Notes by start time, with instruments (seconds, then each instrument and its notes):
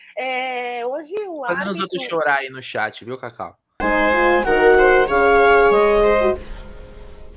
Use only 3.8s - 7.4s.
3.80 bassoon G#3, horn D#4, viola C5, clarinet G#5
4.12 horn F4
4.44 bassoon D#3, horn F#4, viola A#4, clarinet F#5
4.78 viola C5
5.07 bassoon C#3, horn G#4, viola C#5, clarinet F5
5.70 bassoon G#3, clarinet D#5
6.02 viola C5
6.21 horn F#4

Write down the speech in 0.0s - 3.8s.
É, hoje o Fazendo árbitro... os outros chorar aí no chat, viu, Cacau?